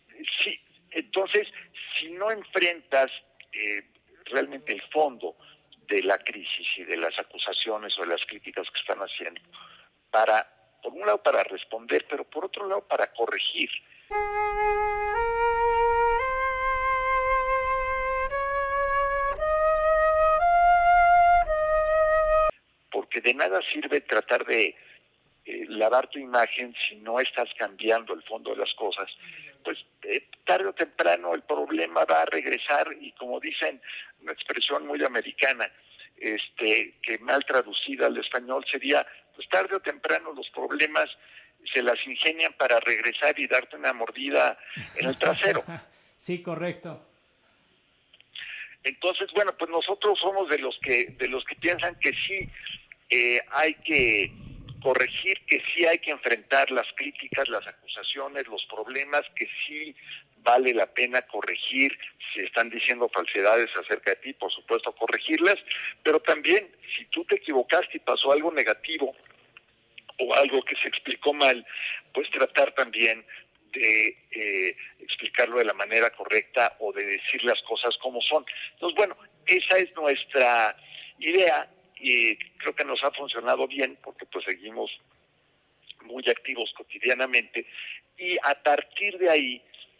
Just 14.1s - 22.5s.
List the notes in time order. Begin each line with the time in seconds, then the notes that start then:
14.10 G#4
15.14 A#4
16.18 C5
18.29 C#5
19.37 D#5
20.39 F5
21.45 D#5